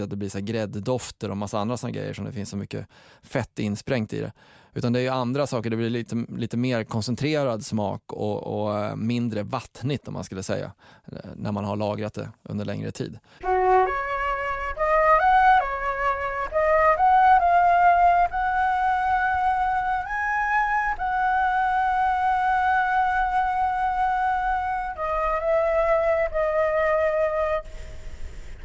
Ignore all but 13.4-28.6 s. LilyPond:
\new Staff \with { instrumentName = "flute" } { \time 4/4 \tempo 4 = 135 fis'4 cis''2 dis''4 | fis''4 cis''2 dis''4 | fis''4 f''2 fis''4~ | fis''2. gis''4~ |
gis''4 fis''2.~ | fis''1~ | fis''2 dis''4 e''4~ | e''4 dis''2. | }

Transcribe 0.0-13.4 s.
att det blir så grädddofter och massa andra sådana grejer som det finns så mycket fett insprängt i det. Utan det är ju andra saker, det blir lite, lite mer koncentrerad smak och, och eh, mindre vattnigt om man skulle säga, eh, när man har lagrat det under längre tid.